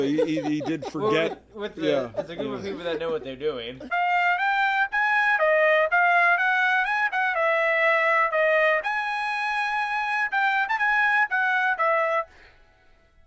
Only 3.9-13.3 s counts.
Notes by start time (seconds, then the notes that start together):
3.90 F5
4.38 G5
4.91 G#5
5.38 D#5
5.91 F5
6.37 F#5
6.84 G#5
7.11 F#5
7.34 E5
8.31 D#5
8.83 G#5
10.31 G5
10.68 A5
10.78 G#5
11.29 F#5
11.77 E5